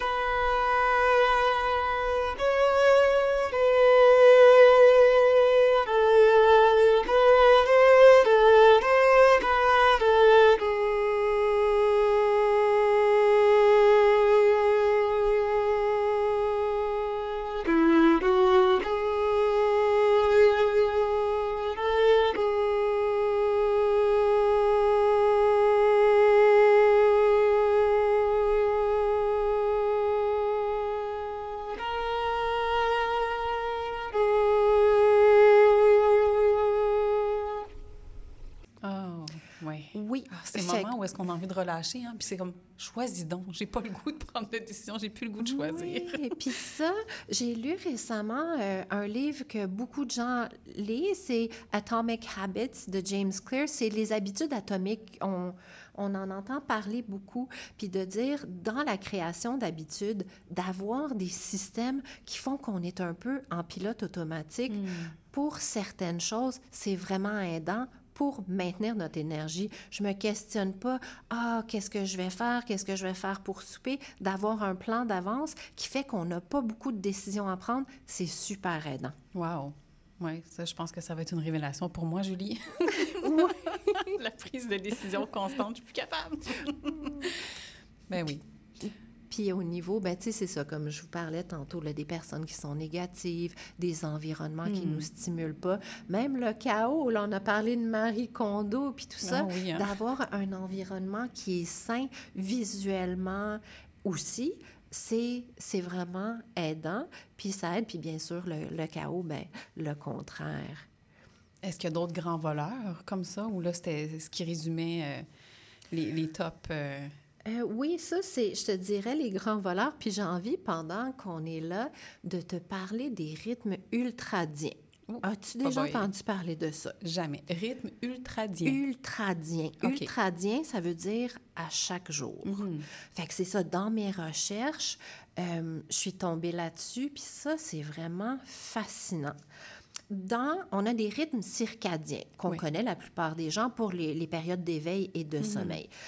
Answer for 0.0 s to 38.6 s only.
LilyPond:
\new Staff \with { instrumentName = "violin" } { \time 4/4 \tempo 4 = 51 b'2 cis''4 b'4~ | b'4 a'4 b'8 c''8 a'8 c''8 | b'8 a'8 gis'2.~ | gis'2. e'8 fis'8 |
gis'2~ gis'8 a'8 gis'4~ | gis'1~ | gis'2. ais'4~ | ais'4 gis'2. | }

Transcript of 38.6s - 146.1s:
Oh, oui. Oui. Ah, c'est le moment où est-ce qu'on a envie de relâcher, hein? Puis c'est comme, choisis donc. J'ai pas le goût de prendre de décision, j'ai plus le goût de choisir. Oui, et puis ça, j'ai lu récemment euh, un livre que beaucoup de gens lisent, c'est Atomic Habits de James Clear. C'est les habitudes atomiques. On, on en entend parler beaucoup. Puis de dire, dans la création d'habitudes, d'avoir des systèmes qui font qu'on est un peu en pilote automatique. Pour certaines choses, c'est vraiment aidant. Pour maintenir notre énergie. Je me questionne pas, ah, qu'est-ce que je vais faire, qu'est-ce que je vais faire pour souper, d'avoir un plan d'avance qui fait qu'on n'a pas beaucoup de décisions à prendre, c'est super aidant. Wow. Oui, ça, je pense que ça va être une révélation pour moi, Julie. La prise de décision constante, je suis plus capable. ben oui. Puis au niveau, ben, tu sais, c'est ça, comme je vous parlais tantôt, là, des personnes qui sont négatives, des environnements qui Hmm. nous stimulent pas, même le chaos, là, on a parlé de Marie Kondo, puis tout ça, Ah oui, hein. d'avoir un environnement qui est sain visuellement aussi, c'est, c'est vraiment aidant, puis ça aide, puis bien sûr, le, le chaos, ben, le contraire. Est-ce qu'il y a d'autres grands voleurs comme ça, ou là, c'était ce qui résumait euh, les, les tops... euh, Euh, oui, ça, c'est, je te dirais, les grands voleurs. Puis j'ai envie, pendant qu'on est là, de te parler des rythmes ultradiens. Oh, As-tu déjà entendu parler de ça? Jamais. Rythme ultradien. Ultradien. OK. Ultradien, ça veut dire à chaque jour. Mhm. Fait que c'est ça, dans mes recherches, euh, je suis tombée là-dessus, puis ça, c'est vraiment fascinant. Dans, on a des rythmes circadiens qu'on Oui. connaît la plupart des gens pour les, les périodes d'éveil et de sommeil.